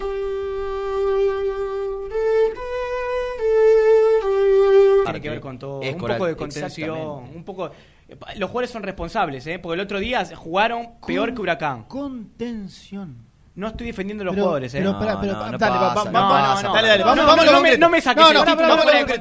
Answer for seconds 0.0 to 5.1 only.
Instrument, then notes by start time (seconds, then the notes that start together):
viola
0.00 G4
2.10 A4
2.55 B4
3.38 A4
4.21 G4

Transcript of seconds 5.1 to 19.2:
tiene que ver con todo. es Un poco de contención, Exactamente. un poco. eh, Los jugadores son responsables, ¿eh? Porque el otro día jugaron peor que Huracán. Contención. No estoy defendiendo a los Pero- jugadores, ¿eh? pero, no, espera, pero, no, no dale, pasa, vamos, no, dale, dale, no, vamos, no, vamos a no lo me, concreto. no me saques No, el no, título vamos a lo fuera de concreto.